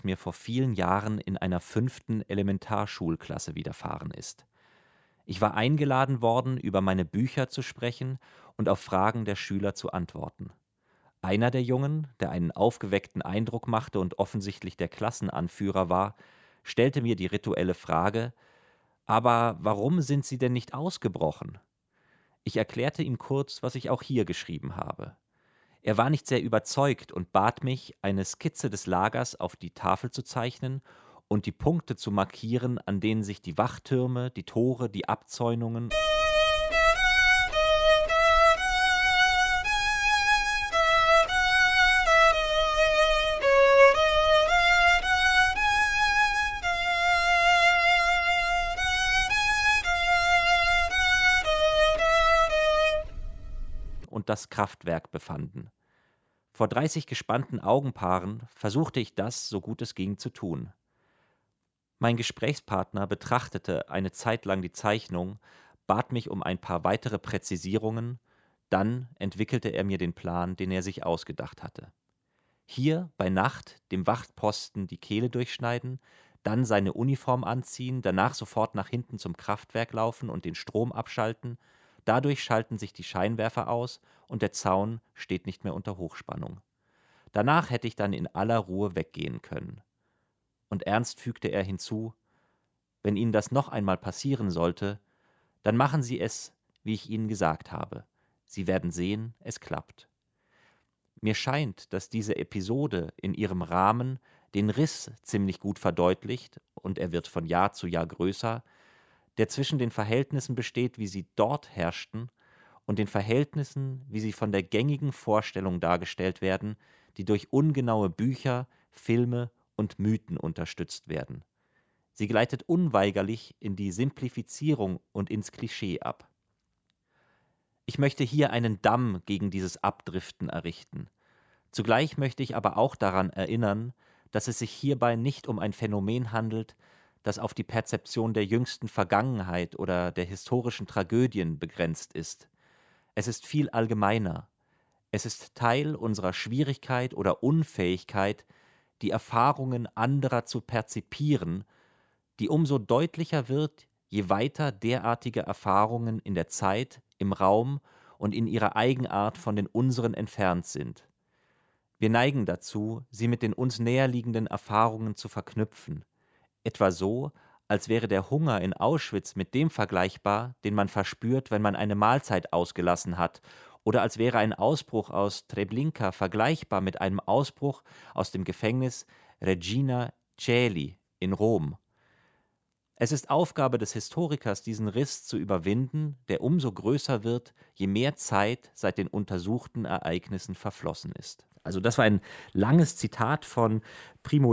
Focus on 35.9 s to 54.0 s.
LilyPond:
\new Staff \with { instrumentName = "violin" } { \time 4/4 \tempo 4 = 112 dis''4. e''8 fis''4 dis''4 | e''4 fis''2 gis''4~ | gis''4 e''4 fis''4. e''8 | dis''2 cis''4 dis''4 |
f''4 fis''4 gis''2 | f''1 | fis''4 gis''4 f''2 | fis''4 dis''4 e''4 dis''4 | }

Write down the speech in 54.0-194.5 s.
und das Kraftwerk befanden. Vor dreißig gespannten Augenpaaren versuchte ich das, so gut es ging, zu tun. Mein Gesprächspartner betrachtete eine Zeit lang die Zeichnung, bat mich um ein paar weitere Präzisierungen, dann entwickelte er mir den Plan, den er sich ausgedacht hatte. Hier bei Nacht dem Wachtposten die Kehle durchschneiden, dann seine Uniform anziehen, danach sofort nach hinten zum Kraftwerk laufen und den Strom abschalten, dadurch schalten sich die Scheinwerfer aus und der Zaun steht nicht mehr unter Hochspannung. Danach hätte ich dann in aller Ruhe weggehen können. Und ernst fügte er hinzu, wenn Ihnen das noch einmal passieren sollte, dann machen Sie es, wie ich Ihnen gesagt habe. Sie werden sehen, es klappt. Mir scheint, dass diese Episode in ihrem Rahmen den Riss ziemlich gut verdeutlicht, und er wird von Jahr zu Jahr größer, der zwischen den Verhältnissen besteht, wie sie dort herrschten, und den Verhältnissen, wie sie von der gängigen Vorstellung dargestellt werden, die durch ungenaue Bücher, Filme und Mythen unterstützt werden. Sie gleitet unweigerlich in die Simplifizierung und ins Klischee ab. Ich möchte hier einen Damm gegen dieses Abdriften errichten. Zugleich möchte ich aber auch daran erinnern, dass es sich hierbei nicht um ein Phänomen handelt, das auf die Perzeption der jüngsten Vergangenheit oder der historischen Tragödien begrenzt ist. Es ist viel allgemeiner. Es ist Teil unserer Schwierigkeit oder Unfähigkeit, die Erfahrungen anderer zu perzipieren, die umso deutlicher wird, je weiter derartige Erfahrungen in der Zeit, im Raum und in ihrer Eigenart von den unseren entfernt sind. Wir neigen dazu, sie mit den uns näherliegenden Erfahrungen zu verknüpfen, etwa so, als wäre der Hunger in Auschwitz mit dem vergleichbar, den man verspürt, wenn man eine Mahlzeit ausgelassen hat, oder als wäre ein Ausbruch aus Treblinka vergleichbar mit einem Ausbruch aus dem Gefängnis Regina Coeli in Rom. Es ist Aufgabe des Historikers, diesen Riss zu überwinden, der umso größer wird, je mehr Zeit seit den untersuchten Ereignissen verflossen ist. Also das war ein langes Zitat von Primo